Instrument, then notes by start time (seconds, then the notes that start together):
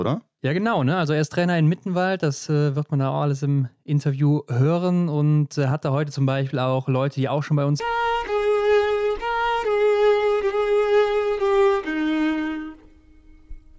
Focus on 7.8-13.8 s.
violin
7.80 A#4
8.27 G#4
9.20 A#4
9.64 G#4
10.42 G4
10.51 G#4
11.39 G4
11.84 D#4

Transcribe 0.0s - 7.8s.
oder? Ja, genau. Ne? Also er ist Trainer in Mittenwald, das äh, wird man da auch alles im Interview hören und äh, hat da heute zum Beispiel auch Leute, die auch schon bei uns